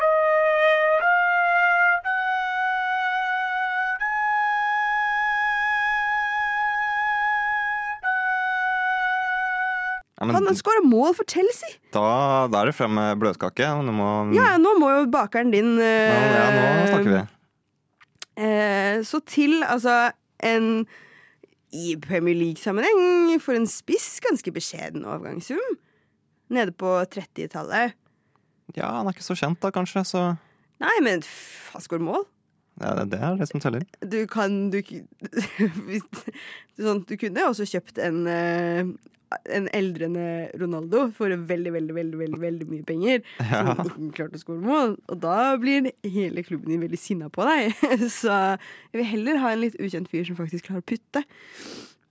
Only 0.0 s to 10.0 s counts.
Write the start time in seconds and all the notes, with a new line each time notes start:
0.00 D#5
1.00 F5
2.04 F#5
3.99 G#5
8.01 F#5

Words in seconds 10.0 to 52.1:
Ja, men Han har skåra mål for Chelsea! da, da er det frem med bløtkake. Nå må Ja, nå må jo bakeren din uh, ja, nå snakker vi. Uh, så til altså en i Premier League-sammenheng for en spiss ganske beskjeden overgangssum. Nede på 30-tallet. Ja, han er ikke så kjent da, kanskje, så Nei, men han skårer mål. ja, det, det er det som teller. Du kan du, du, sånn, du kunne også kjøpt en eh, en eldrende Ronaldo for veldig, veldig, veldig veldig, veldig mye penger. Som ikke klarte å skåre mål. Og da blir hele klubben din veldig sinna på deg. Så jeg vil heller ha en litt ukjent fyr som faktisk klarer å putte.